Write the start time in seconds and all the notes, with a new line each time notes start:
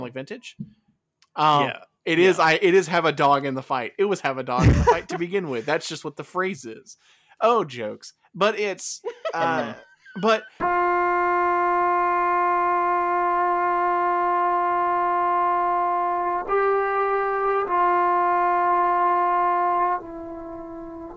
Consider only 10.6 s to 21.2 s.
10.60 F4
16.48 G4
17.66 F4
20.00 E4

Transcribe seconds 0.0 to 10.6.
like vintage. Um yeah. It is Yeah. I it is have a dog in the fight. It was have a dog in the fight to begin with. That's just what the phrase is. Oh, jokes. But it's uh but